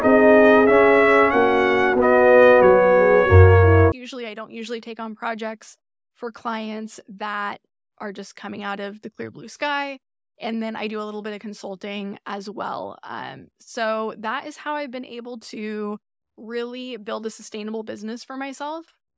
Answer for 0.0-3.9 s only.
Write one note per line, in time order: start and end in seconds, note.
0.00 0.68 C4
0.00 0.65 D#4
0.00 1.31 G#4
0.00 0.66 D#5
0.66 1.96 C#4
0.66 1.32 C#4
0.66 1.30 E5
1.30 1.94 A#3
1.30 2.96 F#4
1.30 1.95 F#5
1.94 2.60 B3
1.94 3.27 B3
2.01 2.62 D#5
2.61 3.26 F#3
2.61 3.92 C#5
2.97 3.24 G#4
3.24 3.92 F#2
3.24 3.92 A#3
3.24 3.56 F#4
3.62 3.92 E4